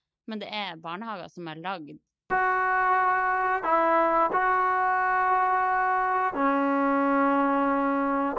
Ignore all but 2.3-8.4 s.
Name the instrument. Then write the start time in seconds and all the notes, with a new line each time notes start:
trombone
2.30 F#4
3.63 E4
4.32 F#4
6.34 C#4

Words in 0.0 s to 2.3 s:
Men det er barnehager som er lagd